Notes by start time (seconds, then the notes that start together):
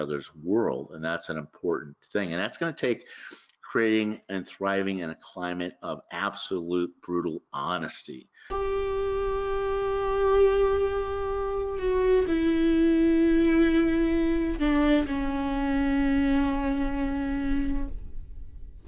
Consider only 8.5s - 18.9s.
8.50 G4
11.78 F#4
12.27 E4
14.59 D4
15.06 C#4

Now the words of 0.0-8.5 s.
other's world and that's an important thing and that's going to take creating and thriving in a climate of absolute brutal honesty